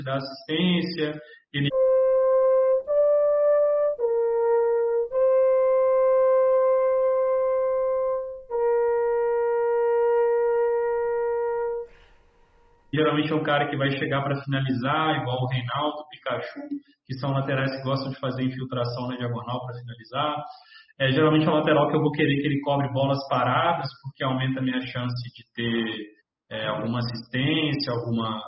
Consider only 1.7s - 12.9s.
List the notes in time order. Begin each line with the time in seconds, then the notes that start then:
1.70 C5
2.86 D5
3.98 A#4
5.11 C5
8.49 A#4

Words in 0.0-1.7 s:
dar assistência, ele